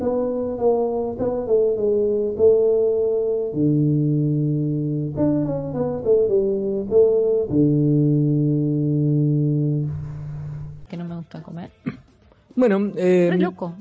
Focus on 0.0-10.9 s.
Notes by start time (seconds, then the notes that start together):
0.00 B3
0.58 A#3
1.18 B3
1.47 A3
1.76 G#3
2.37 A3
3.53 D3
5.16 D4
5.45 C#4
5.73 B3
6.04 A3
6.28 G3
6.90 A3
7.49 D3